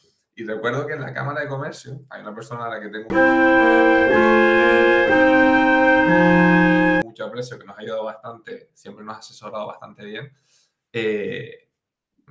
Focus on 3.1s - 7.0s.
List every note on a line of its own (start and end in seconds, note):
3.10 3.59 C4
3.10 4.08 E4
3.10 7.02 C5
3.10 4.10 G5
3.59 4.08 A#3
4.10 4.58 A3
4.10 5.07 F4
4.10 5.08 G#5
4.58 5.07 A#3
5.07 6.06 C4
5.07 7.02 D#4
5.07 6.07 G5
6.06 7.02 F3
6.06 7.02 G#5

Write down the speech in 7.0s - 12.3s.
mucho aprecio, que nos ha ayudado bastante, siempre nos ha asesorado bastante bien, eh,